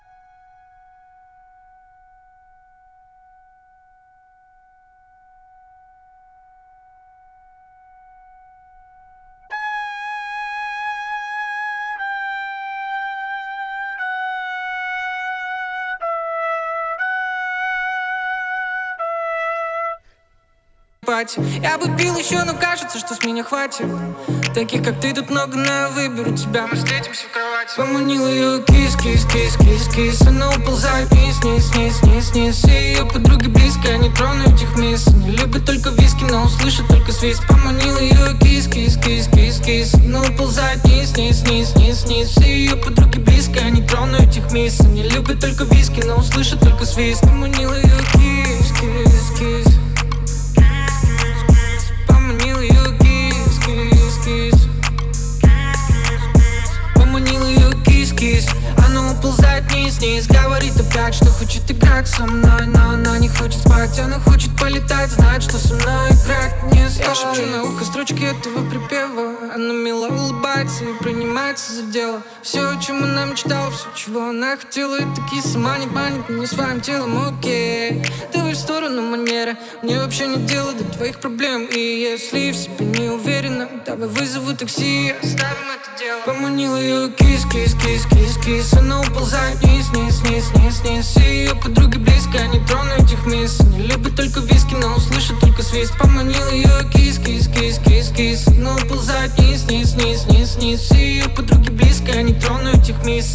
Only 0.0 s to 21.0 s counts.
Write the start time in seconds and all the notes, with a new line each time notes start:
0.00 F#5
9.50 G#5
11.98 G5
13.98 F#5
16.00 E5
16.98 F#5
18.98 E5